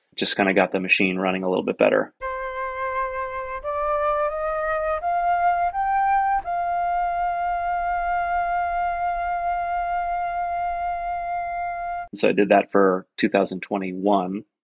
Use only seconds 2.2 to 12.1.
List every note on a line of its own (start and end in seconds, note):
2.20 3.61 C5
3.62 4.29 D5
4.29 4.99 D#5
5.00 5.71 F5
5.71 6.42 G5
6.44 12.08 F5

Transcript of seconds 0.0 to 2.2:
just kind of got the machine running a little bit better.